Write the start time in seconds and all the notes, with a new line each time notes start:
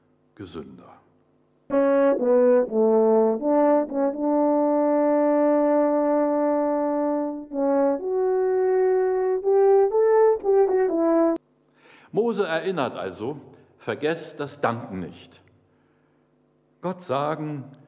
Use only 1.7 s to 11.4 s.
1.70 C#4
2.19 B3
2.68 A3
3.39 D4
3.88 C#4
4.13 D4
7.50 C#4
7.99 F#4
9.42 G4
9.90 A4
10.43 G4
10.68 F#4
10.89 E4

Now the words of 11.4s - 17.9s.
Mose erinnert also, vergesst das Danken nicht. Gott sagen,